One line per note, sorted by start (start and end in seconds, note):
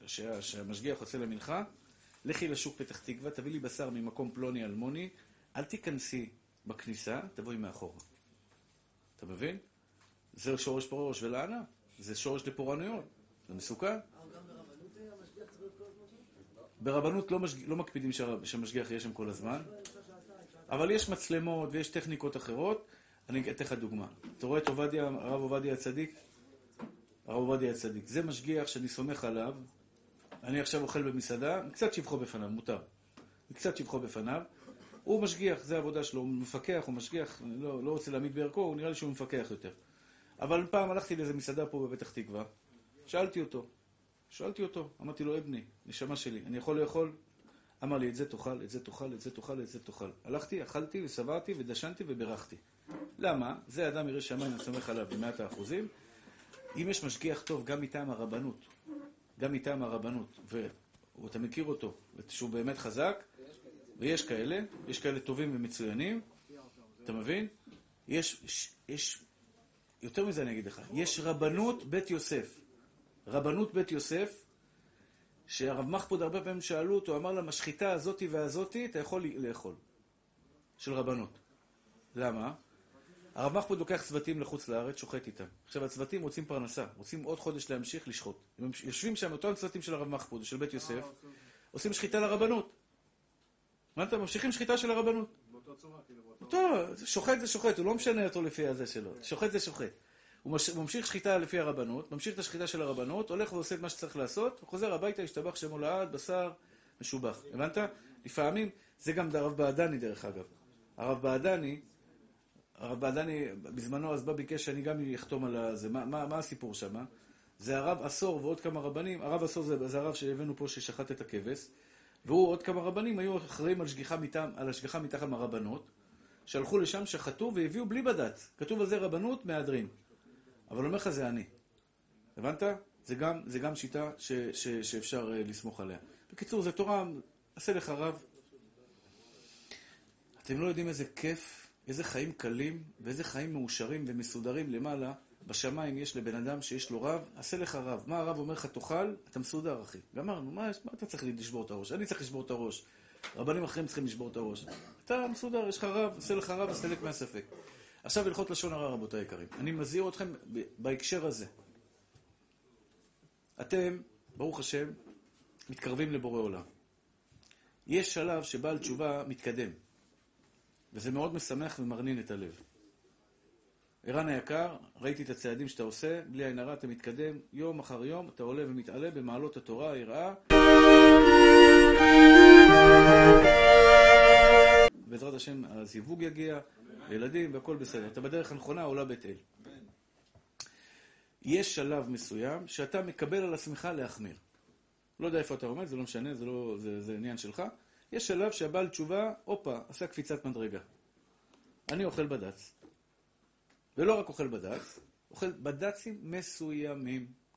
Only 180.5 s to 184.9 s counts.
180.50 181.22 D#4
180.50 181.23 G4
180.50 182.68 A#4
180.50 181.21 D#5
181.22 181.95 D4
181.22 181.96 F4
181.22 181.97 A#5
181.96 182.68 D#4
181.96 182.34 D#4
181.96 183.43 G5
182.34 182.67 F4
182.67 183.41 D#3
182.67 183.04 G4
182.67 183.43 D#5
183.08 183.42 G#4
183.42 184.88 A#3
183.42 184.88 A#4
183.42 184.88 D5
183.42 184.88 F5